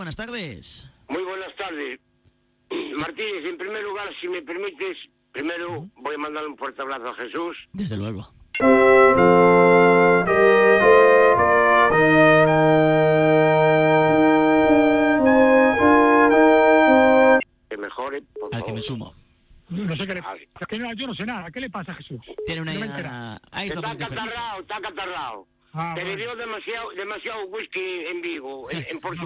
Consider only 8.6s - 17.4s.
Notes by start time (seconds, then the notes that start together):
8.60 C4 G4 E5
9.14 F3 A4 F5
10.25 G3 G4 A#4 D#5
10.79 A3 F4 C5
11.36 A#3 A#4 D5
11.90 D#3 D#4 D#5
12.46 G5
14.08 D#4
14.66 D4
15.18 C4 C5
15.24 G#5
15.73 F4 A#4
15.79 D4
16.30 D#4 G5
16.86 C4 C5